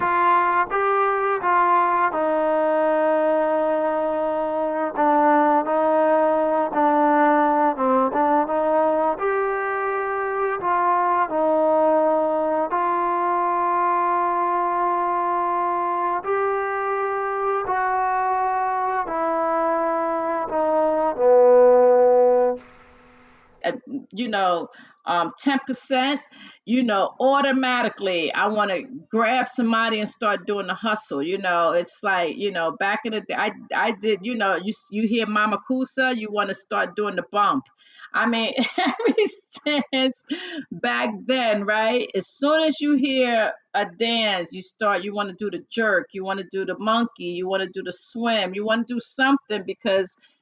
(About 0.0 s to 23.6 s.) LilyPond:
\new Staff \with { instrumentName = "trombone" } { \time 4/4 \tempo 4 = 85 f'4 g'4 f'4 dis'4~ | dis'2. d'4 | dis'4. d'4. c'8 d'8 | dis'4 g'2 f'4 |
dis'2 f'2~ | f'2. g'4~ | g'4 fis'2 e'4~ | e'4 dis'4 b2 | }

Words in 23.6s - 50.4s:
uh, you know, um, 10%, you know, automatically I want to grab somebody and start doing the hustle. You know, it's like, you know, back in the day, I, I did, you know, you, you hear Mama Kusa, you want to start doing the bump. I mean, ever since back then, right? As soon as you hear a dance, you start, you want to do the jerk, you want to do the monkey, you want to do the swim, you want to do something because